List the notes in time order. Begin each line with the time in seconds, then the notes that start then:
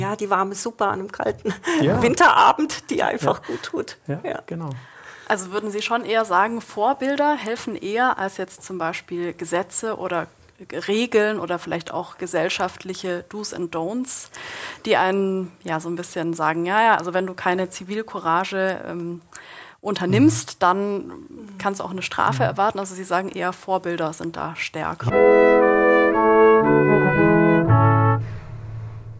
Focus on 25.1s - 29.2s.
25.10 G#3 B3 E4 E5
25.61 D5
26.12 A3 C#5
26.60 D3 F#4 B4
26.85 G#3
27.03 F#3
27.13 E3 G#3 E4
27.67 A2 C#4 A4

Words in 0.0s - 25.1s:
ja, die warme Suppe an einem kalten Winterabend, die einfach gut tut. Ja, genau. Also würden Sie schon eher sagen, Vorbilder helfen eher als jetzt zum Beispiel Gesetze oder Regeln oder vielleicht auch gesellschaftliche Do's and Don'ts, die einen ja so ein bisschen sagen, ja, ja, also wenn du keine Zivilcourage ähm, unternimmst, dann kannst du auch eine Strafe mhm. erwarten. Also Sie sagen eher, Vorbilder sind da stärker.